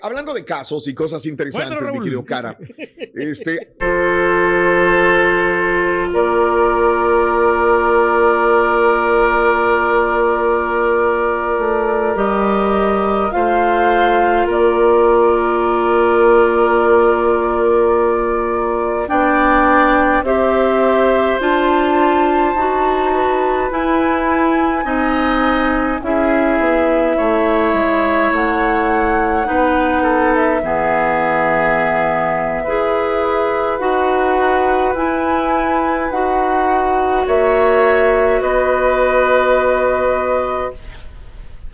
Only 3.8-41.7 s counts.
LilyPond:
<<
  \new Staff \with { instrumentName = "flute" } { \time 4/4 \tempo 4 = 52 c''2 d''2~ | d''2.~ d''16 dis''8.~ | dis''16 f''4 d''2~ d''8.~ | d''4~ d''16 g''4 e''4 a''8.~ |
a''4~ a''16 gis''2 e''8.~ | e''4~ e''16 fis''4.~ fis''16 e''4~ | e''2 fis''4 gis''4 | fis''4 e''4 dis''2 | }
  \new Staff \with { instrumentName = "oboe" } { \time 4/4 a'2 ais'2~ | ais'1~ | ais'16 c''4 ais'2~ ais'8.~ | ais'4~ ais'16 d''4 c''4.~ c''16~ |
c''8. b'4. dis''4 gis'8.~ | gis'16 cis''2 b'8 a'8 gis'8.~ | gis'4 b'2.~ | b'4 cis''4 b'2 | }
  \new Staff \with { instrumentName = "clarinet" } { \time 4/4 f'1~ | f'2.~ f'16 g'8.~ | g'16 f'2.~ f'8.~ | f'4~ f'16 d'4 g'4 f'8.~ |
f'16 fis'4 e'4 dis'4 e'8.~ | e'2~ e'16 dis'4 b8.~ | b4 gis'4 fis'4 e'4 | fis'1 | }
  \new Staff \with { instrumentName = "bassoon" } { \time 4/4 f2 ais2~ | ais2~ ais8. a8 g8.~ | g16 a4 ais2~ ais8.~ | ais4~ ais16 b4 c'4 d'8.~ |
d'16 dis'4 e'4 c'4 cis'8 b16~ | b16 a8 gis8 a4 b4 e8.~ | e4 e'4 dis'4 e'4 | dis'4 ais4 b2 | }
>>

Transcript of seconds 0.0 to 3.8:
hablando de casos y cosas interesantes, Bueno, mi querido cara. Este,